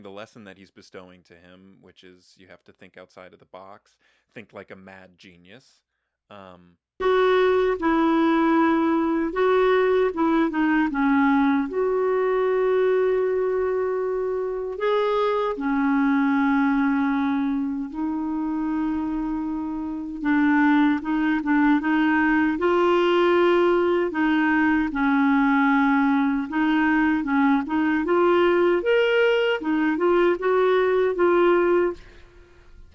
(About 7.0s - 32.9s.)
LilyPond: \new Staff \with { instrumentName = "clarinet" } { \time 4/4 \tempo 4 = 77 fis'4 e'2 fis'4 | e'8 dis'8 cis'4 fis'2~ | fis'2 gis'4 cis'4~ | cis'2 dis'2~ |
dis'4 d'4 dis'8 d'8 dis'4 | f'2 dis'4 cis'4~ | cis'4 dis'4 cis'8 dis'8 f'4 | ais'4 dis'8 f'8 fis'4 f'4 | }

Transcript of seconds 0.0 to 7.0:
the lesson that he's bestowing to him, which is you have to think outside of the box, think like a mad genius. Um,